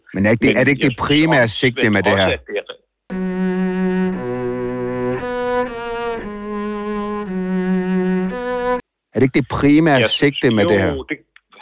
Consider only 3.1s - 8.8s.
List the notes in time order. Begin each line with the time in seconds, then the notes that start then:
3.10 F#3
4.15 B2
5.19 B3
5.66 A#3
6.23 G#3
7.26 F#3
8.30 B3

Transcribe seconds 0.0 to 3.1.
Men er, ikke det, er det ikke det synes primære også- sigte med det her? det er-